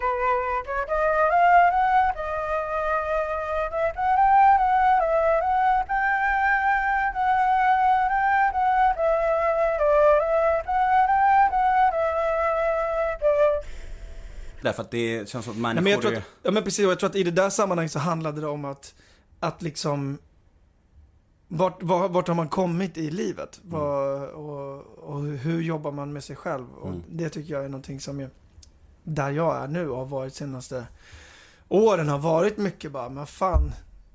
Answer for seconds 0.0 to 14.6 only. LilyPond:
\new Staff \with { instrumentName = "flute" } { \time 4/4 \tempo 4 = 141 b'4. cis''8 dis''4 f''4 | fis''4 dis''2.~ | dis''8. e''8 fis''8 g''4 fis''4 e''16~ | e''8. fis''4 g''2~ g''16~ |
g''8. fis''2~ fis''16 g''4 | fis''4 e''2 d''4 | e''4 fis''4 g''4 fis''4 | e''2. d''4 | }